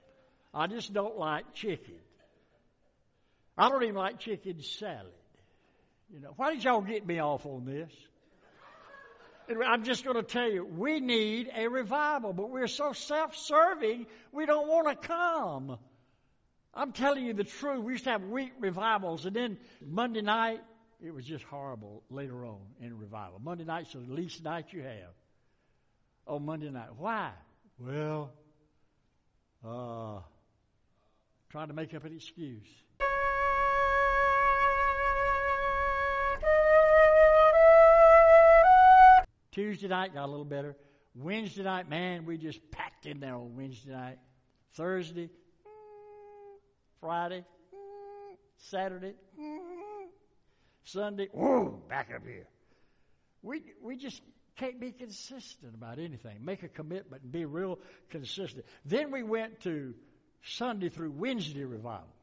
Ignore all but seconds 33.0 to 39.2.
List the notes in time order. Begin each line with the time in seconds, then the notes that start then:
33.00 C#5
36.42 D#5
37.52 E5
38.63 F#5